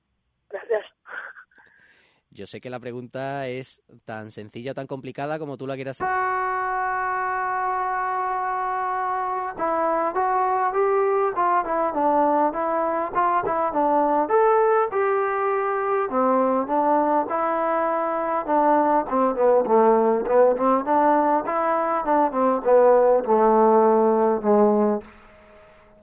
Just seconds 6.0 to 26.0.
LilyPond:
\new Staff \with { instrumentName = "trombone" } { \time 4/4 \tempo 4 = 101 fis'1~ | fis'2 e'4 fis'4 | g'4 f'8 e'8 d'4 e'4 | f'8 e'8 d'4 a'4 g'4~ |
g'4 c'4 d'4 e'4~ | e'4 d'4 c'8 b8 a4 | b8 c'8 d'4 e'4 d'8 c'8 | b4 a2 gis4 | }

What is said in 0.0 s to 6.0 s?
Gracias. Yo sé que la pregunta es tan sencilla o tan complicada como tú la quieras